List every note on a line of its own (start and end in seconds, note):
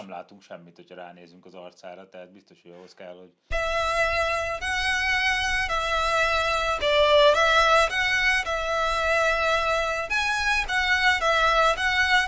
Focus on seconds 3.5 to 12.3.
3.51 4.61 E5
4.61 5.68 F#5
5.68 6.79 E5
6.81 7.34 D5
7.34 7.89 E5
7.89 8.44 F#5
8.45 10.09 E5
10.09 10.64 G#5
10.68 11.20 F#5
11.20 11.75 E5
11.76 12.27 F#5